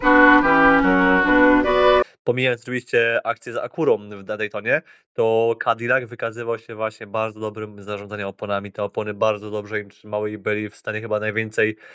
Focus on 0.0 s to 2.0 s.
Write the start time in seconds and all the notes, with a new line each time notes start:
0.00 B3 D4 F#4 B4
0.41 E3 C#4 G4
0.82 F#3 F#4 A#4
1.23 B2 D4 B4
1.63 B3 F#4 B4 D5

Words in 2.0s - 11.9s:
pomijając oczywiście akcję z Akurą w Daytonie, to Cadillac wykazywał się właśnie bardzo dobrym zarządzaniem oponami. Te opony bardzo dobrze im trzymały i byli w stanie chyba najwięcej,